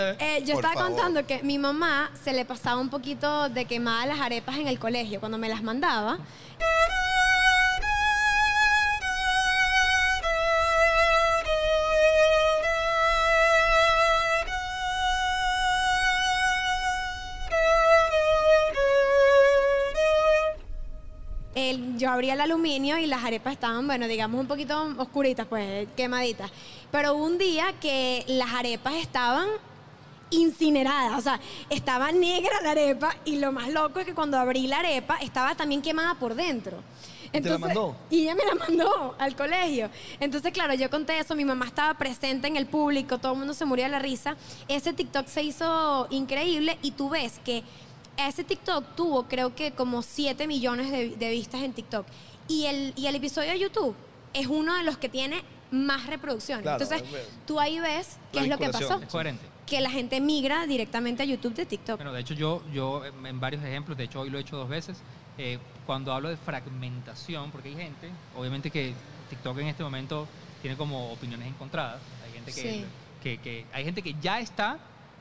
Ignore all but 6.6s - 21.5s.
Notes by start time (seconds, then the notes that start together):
6.60 E5
6.89 F#5
7.82 G#5
9.00 F#5
10.23 E5
11.45 D#5
12.62 E5
14.47 F#5
17.50 E5
18.10 D#5
18.74 C#5
19.94 D#5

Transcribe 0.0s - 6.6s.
Eh, yo Por estaba favor. contando que mi mamá se le pasaba un poquito de quemada las arepas en el colegio cuando me las mandaba.